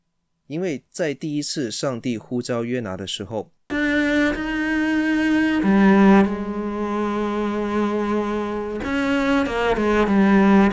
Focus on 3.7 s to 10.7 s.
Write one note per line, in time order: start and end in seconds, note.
3.70 4.34 D4
4.34 5.62 D#4
5.63 6.25 G3
6.25 8.80 G#3
8.83 9.46 C#4
9.46 9.76 A#3
9.76 10.07 G#3
10.07 10.71 G3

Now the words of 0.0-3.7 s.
因为在第一次上帝呼召约拿的时候，